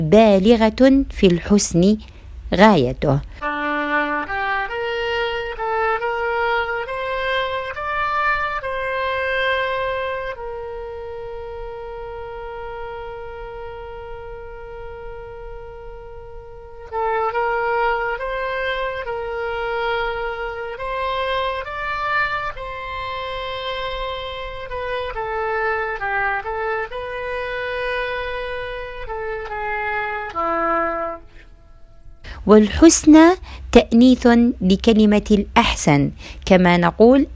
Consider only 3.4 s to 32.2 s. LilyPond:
\new Staff \with { instrumentName = "oboe" } { \time 4/4 \tempo 4 = 69 d'4 g'8 ais'4 a'8 ais'4 | c''4 d''4 c''2 | ais'1~ | ais'2.~ ais'8 a'8 |
ais'4 c''4 ais'2 | c''4 d''4 c''2~ | c''8 b'8 a'4 g'8 a'8 b'4~ | b'4. a'8 gis'4 e'4 | }